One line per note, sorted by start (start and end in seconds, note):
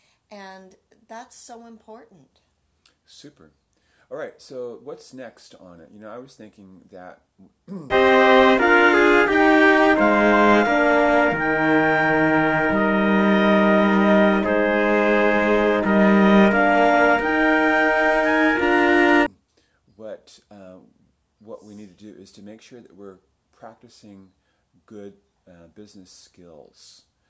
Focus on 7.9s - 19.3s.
7.90 8.58 C4
7.90 8.58 G4
7.90 8.59 C5
7.90 8.59 D#5
8.58 9.27 D4
8.58 9.27 F4
8.58 8.93 A#4
8.58 9.28 F5
8.93 9.26 G#4
9.26 9.97 D#4
9.26 10.66 D#4
9.26 9.95 G4
9.26 9.97 G5
9.96 10.66 G#3
9.96 10.65 C5
9.96 11.36 F5
10.65 11.31 A#3
10.65 11.35 D4
10.65 14.44 A#4
11.31 12.69 D#3
11.31 16.51 D#4
11.38 12.74 G5
12.70 14.43 G3
12.70 14.45 D#5
14.44 15.83 G#3
14.44 15.82 G#4
14.44 15.83 C5
15.84 16.51 G3
15.84 19.26 A#4
15.84 16.52 D#5
16.51 17.19 A#3
16.51 17.20 D4
16.51 17.21 F5
17.19 18.57 D#4
17.19 18.23 G5
18.23 18.58 G#5
18.57 19.26 D4
18.57 19.25 F4
18.57 19.26 A#5